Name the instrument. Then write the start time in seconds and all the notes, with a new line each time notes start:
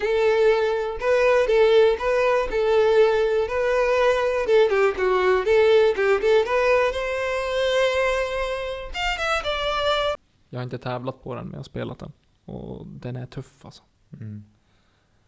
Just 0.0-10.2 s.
violin
0.00 A4
1.00 B4
1.47 A4
1.98 B4
2.50 A4
3.47 B4
4.46 A4
4.69 G4
4.97 F#4
5.45 A4
5.95 G4
6.21 A4
6.45 B4
6.92 C5
8.94 F5
9.18 E5
9.43 D5